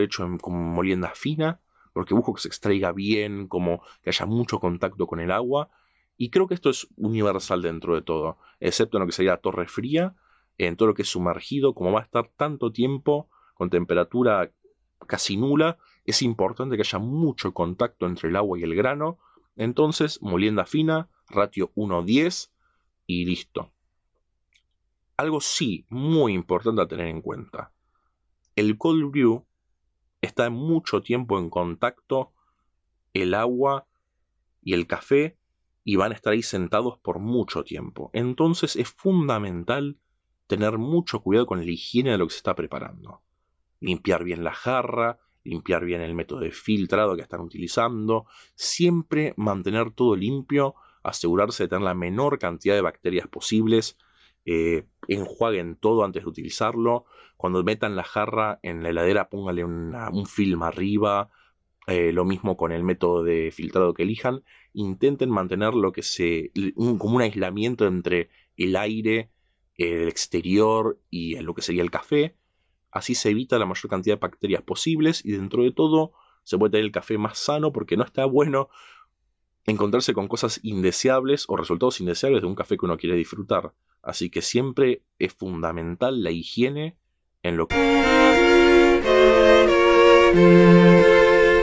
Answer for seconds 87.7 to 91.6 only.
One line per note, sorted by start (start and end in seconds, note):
87.70 88.02 A#3
87.70 88.06 C#4
87.70 89.02 A#4
87.70 89.01 F5
88.02 88.35 C4
88.02 88.35 D#4
88.35 89.01 C#4
88.35 89.00 F4
89.02 89.68 A3
89.02 89.33 F#4
89.02 89.66 C5
89.02 89.67 D#5
89.33 91.62 F4
89.66 90.33 A#3
89.66 90.32 A#4
89.66 90.33 C#5
90.33 90.99 F3
90.33 91.62 A4
90.33 91.62 C5
91.00 91.62 F4